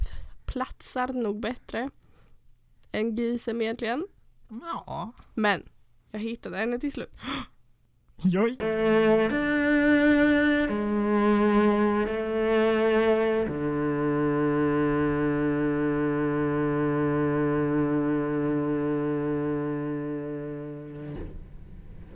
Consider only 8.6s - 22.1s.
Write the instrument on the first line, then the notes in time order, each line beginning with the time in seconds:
cello
8.60 A3
9.30 D4
10.68 G#3
12.07 A3
13.48 D3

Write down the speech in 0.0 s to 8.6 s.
platsar nog bättre än Gisem egentligen. Ja. Men jag hittade henne till slut. Jag,